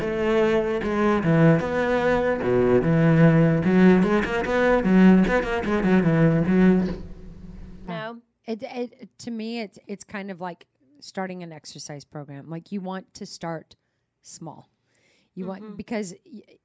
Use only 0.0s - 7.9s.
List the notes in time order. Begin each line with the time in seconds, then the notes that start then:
0.00 A3
0.83 G#3
1.23 E3
1.59 B3
2.42 B2
2.82 E3
3.64 F#3
4.02 G#3
4.24 A#3
4.45 B3
4.83 F#3
5.27 B3
5.43 A#3
5.64 G#3
5.83 F#3
6.03 E3
6.47 F#3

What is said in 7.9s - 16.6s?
know? It, it to me it's it's kind of like starting an exercise program. Like you want to start small. You want mm-hmm. because